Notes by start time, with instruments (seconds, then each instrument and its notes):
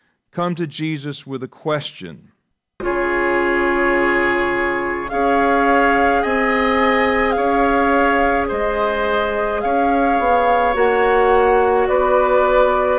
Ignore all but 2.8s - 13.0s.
2.80 bassoon C#3, clarinet F4, oboe G#4, flute C#5
5.09 bassoon C#4, clarinet G#4, oboe C#5, flute F5
6.22 bassoon C4, oboe D#5, flute G#5
7.31 oboe C#5, flute F5
7.37 bassoon C#4
8.47 bassoon G#3, oboe C5, flute D#5
9.60 bassoon C#4, oboe C#5, flute F5
10.18 bassoon B3
10.73 bassoon A#3, clarinet F#4, flute F#5
11.87 bassoon B3, oboe B4, flute D5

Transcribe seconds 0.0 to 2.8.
come to Jesus with a question,